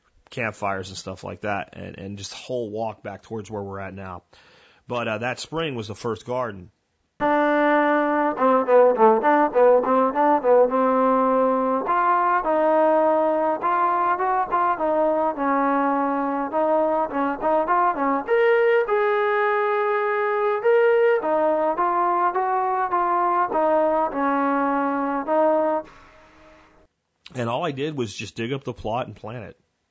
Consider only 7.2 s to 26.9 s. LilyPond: \new Staff \with { instrumentName = "trombone" } { \time 4/4 \tempo 4 = 103 d'2 c'8 b8 a8 d'8 | b8 c'8 d'8 b8 c'2 | f'4 dis'2 f'4 | fis'8 f'8 dis'4 cis'2 |
dis'4 cis'8 dis'8 f'8 cis'8 ais'4 | gis'2. ais'4 | dis'4 f'4 fis'4 f'4 | dis'4 cis'2 dis'4 | }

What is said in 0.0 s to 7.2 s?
campfires and stuff like that and, and just whole walk back towards where we're at now. But uh, that spring was the first garden.